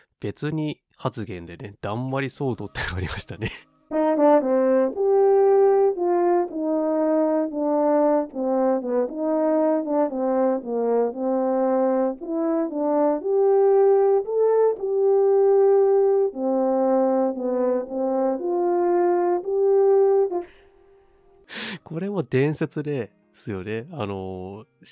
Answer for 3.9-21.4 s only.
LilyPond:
\new Staff \with { instrumentName = "horn" } { \time 4/4 \tempo 4 = 116 dis'8 d'8 c'4 g'2 | f'4 dis'2 d'4~ | d'8 c'4 b8 dis'4. d'8 | c'4 ais4 c'2 |
e'4 d'4 g'2 | a'4 g'2. | c'2 b4 c'4 | f'2 g'4.~ g'16 f'16 | }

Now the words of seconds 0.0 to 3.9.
別に発言でね、だんまり騒動ってのがありましたね